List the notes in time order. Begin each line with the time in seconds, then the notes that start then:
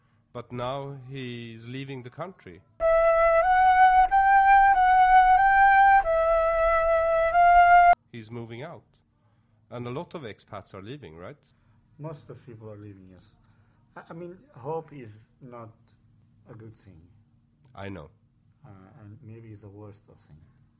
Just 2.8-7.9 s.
2.80 E5
3.42 F#5
4.10 G5
4.74 F#5
5.37 G5
6.03 E5
7.32 F5